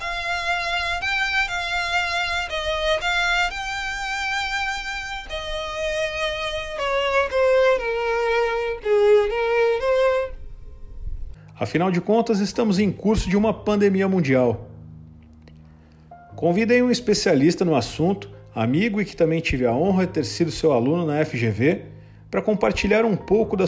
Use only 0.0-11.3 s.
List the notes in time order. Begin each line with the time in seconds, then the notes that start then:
0.00 F5
1.01 G5
1.48 F5
2.49 D#5
3.01 F5
3.50 G5
5.29 D#5
6.78 C#5
7.30 C5
7.78 A#4
8.83 G#4
9.30 A#4
9.80 C5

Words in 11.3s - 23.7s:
Afinal de contas, estamos em curso de uma pandemia mundial. Convidei um especialista no assunto, amigo e que também tive a honra de ter sido seu aluno na FGV, para compartilhar um pouco da